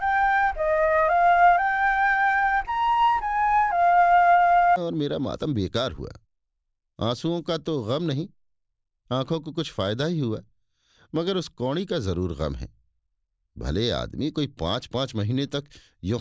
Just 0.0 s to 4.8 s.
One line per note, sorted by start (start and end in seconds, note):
0.00 0.53 G5
0.56 1.08 D#5
1.09 1.57 F5
1.57 2.62 G5
2.67 3.19 A#5
3.21 3.71 G#5
3.71 4.76 F5